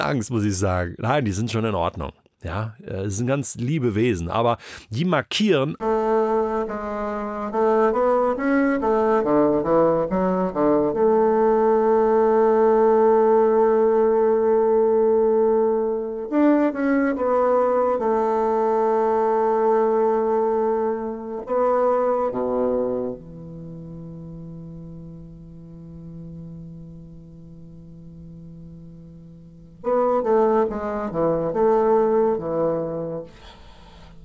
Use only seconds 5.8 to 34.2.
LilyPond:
\new Staff \with { instrumentName = "bassoon" } { \time 4/4 \tempo 4 = 70 a4 gis4 a8 b8 cis'8 a8 | d8 e8 fis8 d8 a2~ | a1~ | a16 d'8 cis'8 b4 a4.~ a16~ |
a2~ a16 b4 b,8.~ | b,16 e2.~ e8.~ | e1 | b8 a8 gis8 e8 a4 e4 | }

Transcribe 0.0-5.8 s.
Angst, muss ich sagen. Nein, die sind schon in Ordnung. Ja, äh, es sind ganz liebe Wesen. Aber die markieren